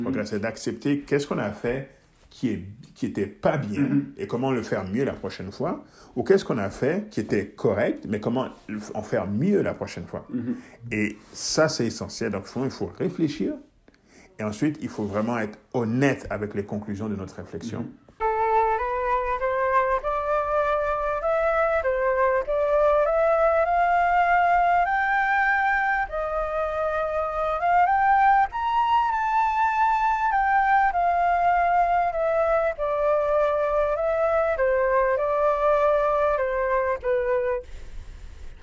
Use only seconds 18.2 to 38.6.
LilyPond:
\new Staff \with { instrumentName = "flute" } { \time 4/4 \tempo 4 = 99 a'4 b'4 c''4 d''4~ | d''4 e''4 c''4 d''4 | e''4 f''2 g''4~ | g''4 dis''2~ dis''8 f''8 |
g''4 ais''4 a''2 | g''4 f''2 e''4 | d''2 e''4 c''4 | d''2 c''4 b'4 | }